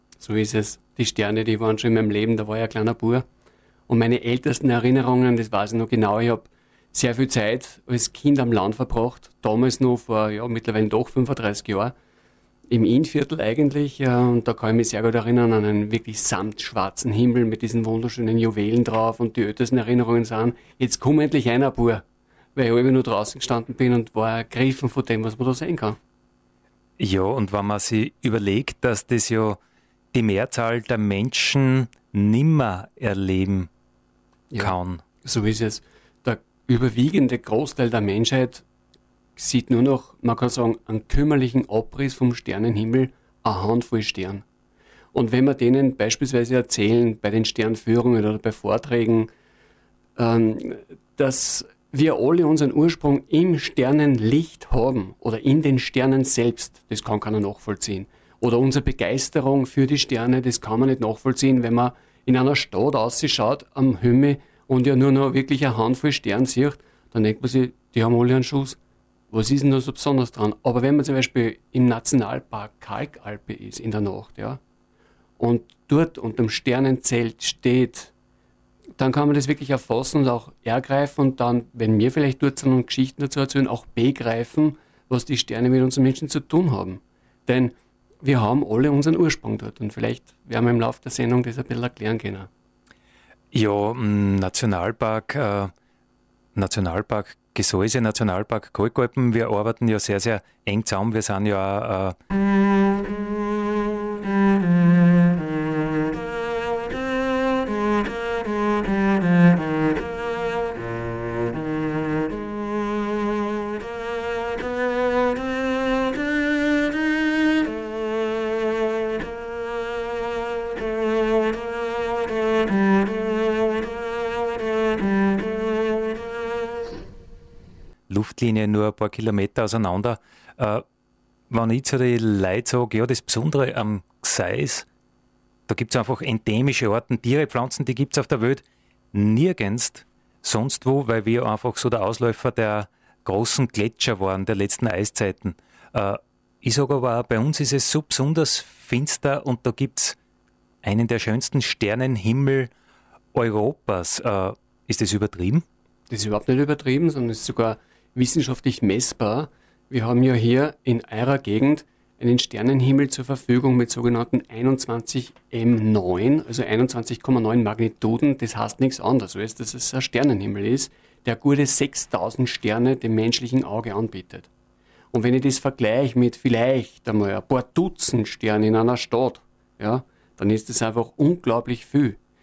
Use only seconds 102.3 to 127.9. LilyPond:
\new Staff \with { instrumentName = "cello" } { \time 4/4 \tempo 4 = 78 g4 gis4. g8 f4 | dis4 ais4 c'4 gis8 ais8 | gis8 g8 f8 dis8 ais4 ais,4 | dis4 gis2 ais4 |
b4 c'4 d'4 dis'4 | a2 ais2 | a4 ais4 a8 g8 a4 | ais4 a8 g8 a4 ais4 | }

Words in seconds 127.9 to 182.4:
Luftlinie nur ein paar Kilometer auseinander. Äh, wenn ich zu den Leuten sage, ja, das Besondere am Gseis, da gibt es einfach endemische Arten, Tiere, Pflanzen, die gibt es auf der Welt nirgends sonst wo, weil wir einfach so der Ausläufer der großen Gletscher waren, der letzten Eiszeiten. Äh, ich sage aber auch, bei uns ist es so besonders finster und da gibt's einen der schönsten Sternenhimmel Europas. Äh, ist das übertrieben? Das ist überhaupt nicht übertrieben, sondern es ist sogar wissenschaftlich messbar. Wir haben ja hier in eurer Gegend einen Sternenhimmel zur Verfügung mit sogenannten 21 M9, also 21,9 Magnituden. Das heißt nichts anderes, als dass es ein Sternenhimmel ist, der gute 6000 Sterne dem menschlichen Auge anbietet. Und wenn ich das vergleiche mit vielleicht einmal ein paar Dutzend Sternen in einer Stadt, ja, dann ist das einfach unglaublich viel.